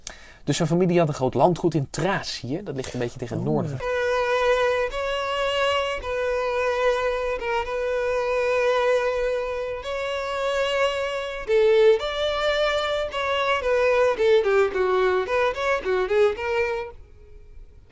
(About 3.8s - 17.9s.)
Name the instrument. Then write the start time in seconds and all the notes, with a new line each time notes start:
violin
3.80 B4
4.91 C#5
6.02 B4
7.39 A#4
7.65 B4
9.82 C#5
11.47 A4
11.99 D5
13.11 C#5
13.62 B4
14.17 A4
14.43 G4
14.73 F#4
15.26 B4
15.54 C#5
15.84 F#4
16.08 G#4
16.36 A#4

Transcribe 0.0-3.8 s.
Dus zijn familie had een groot landgoed in Thracië. Dat ligt een beetje tegen het Oh, noorden van.